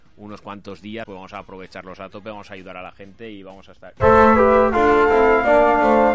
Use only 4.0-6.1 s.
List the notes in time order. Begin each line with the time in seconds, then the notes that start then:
4.00 A3 A4 C5 E5
4.34 G4 B4
4.71 D4 F4 A4 F5
5.08 C4 E4
5.43 A#3 D4 D5
5.80 A3 C5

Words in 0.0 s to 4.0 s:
unos cuantos días, pues vamos a aprovecharlos a tope, vamos a ayudar a la gente y vamos a estar...